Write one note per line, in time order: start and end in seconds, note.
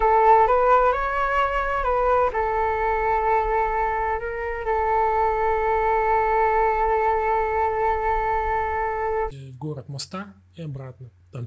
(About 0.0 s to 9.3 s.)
0.00 0.47 A4
0.47 0.92 B4
0.92 1.83 C#5
1.83 2.30 B4
2.33 4.19 A4
4.19 4.65 A#4
4.65 9.30 A4